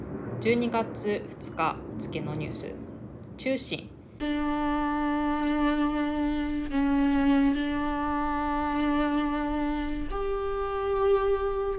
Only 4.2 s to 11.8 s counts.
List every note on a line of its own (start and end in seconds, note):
4.20 6.70 D4
6.70 7.55 C#4
7.55 10.08 D4
10.10 11.78 G4